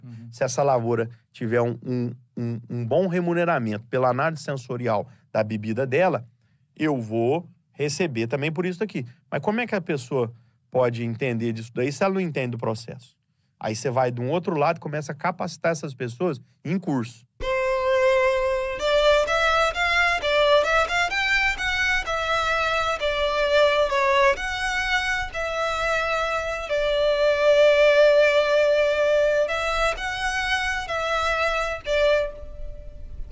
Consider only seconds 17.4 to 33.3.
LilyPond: \new Staff \with { instrumentName = "violin" } { \time 4/4 \tempo 4 = 129 c''2. d''4 | e''4 f''4 d''4 e''8 f''8 | g''4 fis''4 e''2 | d''2 cis''4 fis''4~ |
fis''4 e''2. | d''1~ | d''2 e''4 fis''4~ | fis''4 e''2 d''4 | }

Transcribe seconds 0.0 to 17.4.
Uhum. Se essa lavoura tiver um, um, um, um, bom remuneramento pela análise sensorial da bebida dela, eu vou receber também por isso aqui. Mas como é que a pessoa pode entender disso daí se ela não entende o processo? Aí você vai de um outro lado e começa a capacitar essas pessoas em curso,